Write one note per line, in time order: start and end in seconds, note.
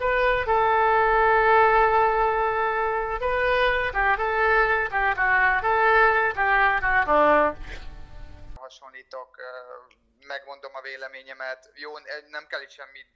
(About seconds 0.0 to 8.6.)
0.00 0.46 B4
0.46 3.20 A4
3.20 3.92 B4
3.93 4.17 G4
4.17 4.89 A4
4.91 5.15 G4
5.16 5.62 F#4
5.62 6.34 A4
6.35 6.81 G4
6.81 7.05 F#4
7.05 7.53 D4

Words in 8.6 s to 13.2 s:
hasonlítok, megmondom a véleményemet. Jó, nem kell itt semmi,